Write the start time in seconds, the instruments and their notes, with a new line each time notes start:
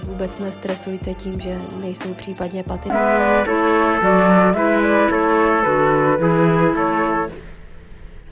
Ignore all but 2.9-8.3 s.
2.90 cello G#3, clarinet B3, trumpet B4, flute E5
3.18 flute D5
3.45 cello A3, clarinet E4, trumpet A4, flute C#5
4.00 cello F#3, clarinet F#4, flute D5
4.53 cello G#3, clarinet E4, trumpet B4, flute E5
4.82 flute D5
5.10 cello A3, trumpet A4, flute C#5
5.62 cello D3, clarinet F#4, flute B4
6.19 cello E3, clarinet E4, trumpet G#4
6.73 cello A3, trumpet A4, flute C#5